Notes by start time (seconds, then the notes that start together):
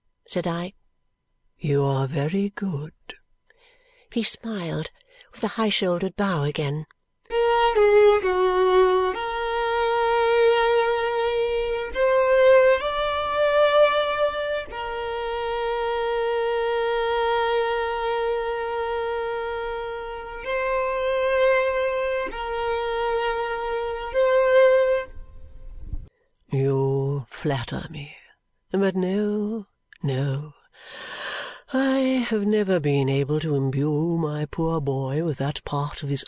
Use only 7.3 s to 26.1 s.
7.30 A#4
7.75 G#4
8.22 F#4
9.14 A#4
11.94 C5
12.80 D5
14.70 A#4
20.44 C5
22.31 A#4
24.13 C5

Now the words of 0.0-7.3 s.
said I. You are very good. He smiled with a high-shouldered bow again.